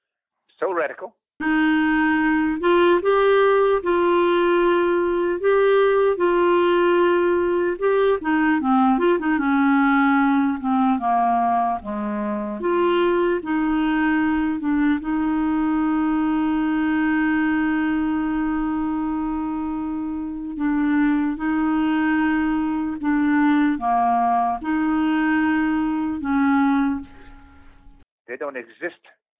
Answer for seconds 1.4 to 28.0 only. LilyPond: \new Staff \with { instrumentName = "clarinet" } { \time 4/4 \tempo 4 = 75 dis'4. f'8 g'4 f'4~ | f'4 g'4 f'2 | g'8 dis'8 c'8 f'16 dis'16 cis'4. c'8 | ais4 gis4 f'4 dis'4~ |
dis'8 d'8 dis'2.~ | dis'1 | d'4 dis'2 d'4 | ais4 dis'2 cis'4 | }